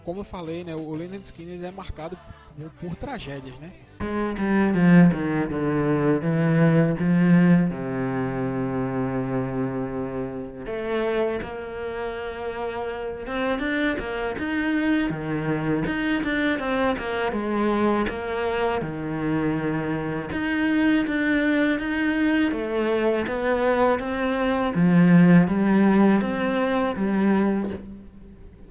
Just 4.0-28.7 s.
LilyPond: \new Staff \with { instrumentName = "cello" } { \time 4/4 \tempo 4 = 81 gis8 g8 f8 dis8 d4 e4 | f4 c2.~ | c4 a4 ais2~ | ais8 c'8 d'8 ais8 dis'4 dis4 |
dis'8 d'8 c'8 ais8 gis4 ais4 | dis2 dis'4 d'4 | dis'4 a4 b4 c'4 | f4 g4 c'4 g4 | }